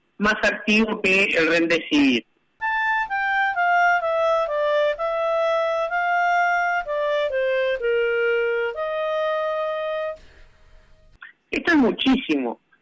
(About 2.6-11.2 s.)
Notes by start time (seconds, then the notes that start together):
2.60 A5
3.08 G5
3.54 F5
4.00 E5
4.47 D5
4.97 E5
5.89 F5
6.85 D5
7.30 C5
7.80 A#4
8.74 D#5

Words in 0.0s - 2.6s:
más activo que el Remdesivir.